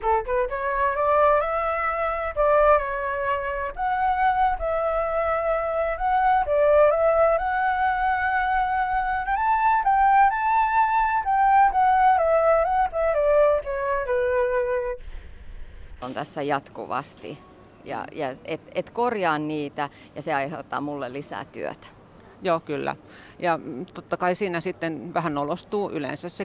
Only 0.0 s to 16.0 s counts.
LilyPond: \new Staff \with { instrumentName = "flute" } { \time 4/4 \tempo 4 = 128 a'8 b'8 cis''4 d''4 e''4~ | e''4 d''4 cis''2 | fis''4.~ fis''16 e''2~ e''16~ | e''8. fis''4 d''4 e''4 fis''16~ |
fis''2.~ fis''8. g''16 | a''4 g''4 a''2 | g''4 fis''4 e''4 fis''8 e''8 | d''4 cis''4 b'2 | }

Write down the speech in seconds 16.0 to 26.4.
on tässä jatkuvasti ja, ja et, et korjaa niitä ja se aiheuttaa mulle lisää työtä. Joo, kyllä. Ja totta kai siinä sitten vähän nolostuu. Yleensä se